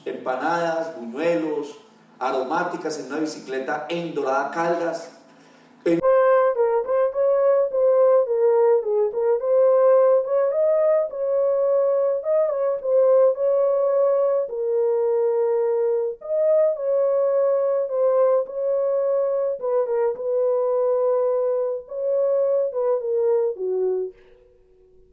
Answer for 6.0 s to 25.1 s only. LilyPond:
\new Staff \with { instrumentName = "horn" } { \time 4/4 \tempo 4 = 106 c''4 ais'8 c''8 cis''4 c''4 | ais'4 gis'8 ais'8 c''4. cis''8 | dis''4 cis''2 dis''8 cis''8 | c''4 cis''2 ais'4~ |
ais'2 dis''4 cis''4~ | cis''4 c''4 cis''2 | b'8 ais'8 b'2. | cis''4. b'8 ais'4 fis'4 | }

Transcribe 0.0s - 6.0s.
empanadas, buñuelos, aromáticas en una bicicleta en Dorada Caldas. En